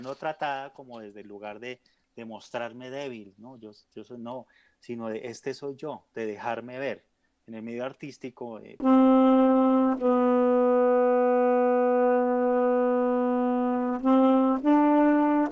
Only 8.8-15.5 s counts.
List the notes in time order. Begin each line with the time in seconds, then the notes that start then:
8.80 C4
9.97 B3
14.00 C4
14.61 D4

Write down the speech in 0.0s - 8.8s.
no tratada como desde el lugar de de mostrarme débil, ¿no? Yo, yo soy, no, sino de este soy yo, de dejarme ver. En el medio artístico, eh,